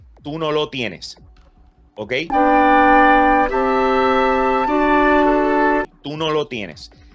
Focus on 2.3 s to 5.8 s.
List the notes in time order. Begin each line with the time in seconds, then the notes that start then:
2.30 B3 D4 D5 G5
3.48 C4 G4 E5 A5
4.67 D4 F#4 D5
5.25 A4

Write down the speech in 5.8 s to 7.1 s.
Tú no lo tienes.